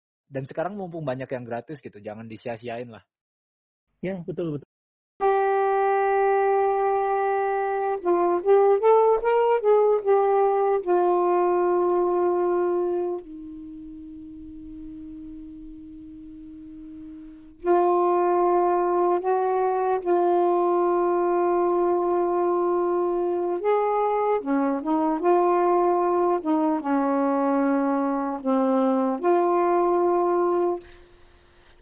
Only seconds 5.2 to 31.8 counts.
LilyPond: \new Staff \with { instrumentName = "saxophone" } { \time 4/4 \tempo 4 = 75 g'2.~ g'8 f'8 | g'8 a'8 ais'8 gis'8 g'4 f'4~ | f'2 dis'2~ | dis'2.~ dis'8 f'8~ |
f'4. fis'4 f'4.~ | f'2. gis'4 | cis'8 dis'8 f'4. dis'8 cis'4~ | cis'4 c'4 f'2 | }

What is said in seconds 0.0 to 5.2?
dan sekarang mumpung banyak yang gratis gitu, jangan disia-siain lah. Ya betul betul.